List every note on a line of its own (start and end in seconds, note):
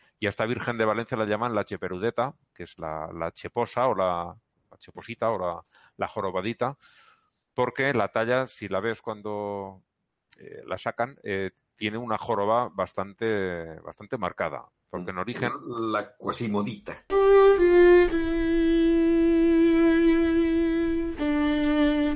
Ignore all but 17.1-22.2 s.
17.10 17.57 G4
17.57 18.08 F4
18.10 21.15 E4
21.18 22.15 D4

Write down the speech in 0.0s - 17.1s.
Y a esta Virgen de Valencia la llaman la Cheperudeta, que es la, la cheposa o la, la cheposita o la, la, jorobadita, porque la talla, si la ves cuando eh, la sacan, eh, tiene una joroba bastante, bastante marcada. Porque en origen. La cuasimodita.